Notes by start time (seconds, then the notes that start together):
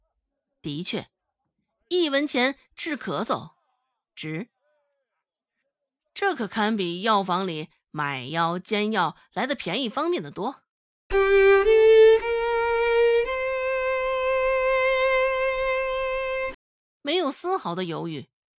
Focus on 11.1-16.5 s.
11.11 G4
11.64 A4
12.20 A#4
13.24 C5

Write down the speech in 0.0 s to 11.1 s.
的确，一文钱治咳嗽值，这可堪比药房里。买药煎药来的便宜方便的多，